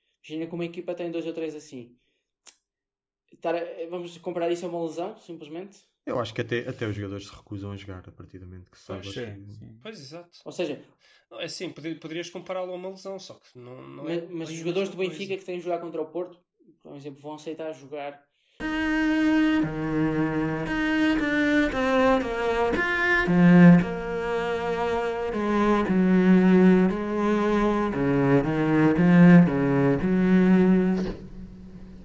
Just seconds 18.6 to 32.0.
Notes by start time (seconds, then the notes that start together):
18.60 D#4
19.63 D#3
20.66 D#4
21.19 D4
21.72 C4
22.21 A#3
22.76 F4
23.27 F3
23.81 A#3
25.32 G#3
25.88 F#3
26.89 G#3
27.93 C#3
28.44 D#3
28.97 F3
29.46 C#3
30.01 F#3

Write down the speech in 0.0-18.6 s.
Imagina que uma equipa tem dois ou três assim. Estar a- vamos comparar isso a uma lesão, simplesmente. Eu acho que até, até os jogadores se recusam a jogar a partir do momento que se sabe Pois, que- Sim, sim. Pois, exato. Ou seja, é assim, pode- poderias compará-lo a uma lesão, só que não, não mas, é. mas os jogadores do Benfica coisa. que têm de jogar contra o Porto, por exemplo, vão aceitar jogar